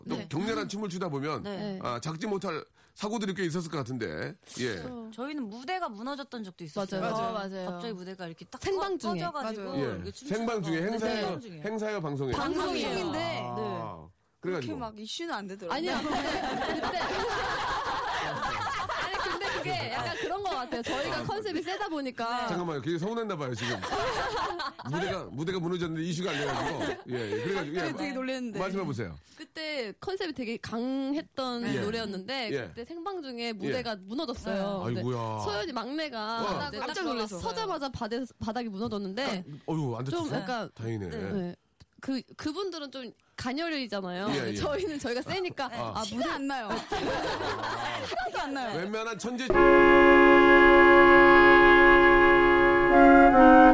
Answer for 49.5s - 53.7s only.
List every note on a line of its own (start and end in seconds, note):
49.50 52.88 C#3
49.50 53.33 F4
49.50 53.73 G#4
49.50 52.90 C#5
52.88 53.30 C#4
52.88 53.30 F5
53.30 53.73 C4
53.30 53.73 D#4
53.30 53.72 F#5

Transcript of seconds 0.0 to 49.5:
또 격렬한 춤을 추다 보면 네. 아, 작지 못할 사고들이 꽤 있었을 것 같은데 예. 저희는 무대가 무너졌던 적도 있었어요. 맞아요. 맞아요. 맞아요. 갑자기 무대가 이렇게 딱 생방 꺼- 중에. 꺼져가지고. 예. 생방 중에 거. 네, 행사예요. 행사예요, 방송이에요. 방송인데 아, 그렇게 그래가지고 막 이슈는 안 되더라고요. 아니야, 근데, 그때. 아니, 근데 그게 약간 그런 것 같아요. 저희가 컨셉이 세다 보니까. 잠깐만요. 그게 서운했나 봐요, 지금. 무대가, 무대가 무너졌는데 이슈가 안 돼가지고. 예, 예. 그래가지고. 예. 되게 놀랬는데. 말씀해보세요. 그때 컨셉이 되게 강했던 예. 노래였는데 예. 그때 생방 중에 무대가 무너졌어요. 네. 근데 아이고야. 소연이 막내가 와. 이제 깜짝 딱 놀라서. 서자마자 바닥, 바닥이 무너졌는데 어휴, 안좀 다쳤어? 약간 다행이네. 네. 그 그분들은 좀 간열이잖아요. 예, 예. 저희는 저희가 세니까 아, 티가 안 나요. 하나도 안 나요. 웬만한 천재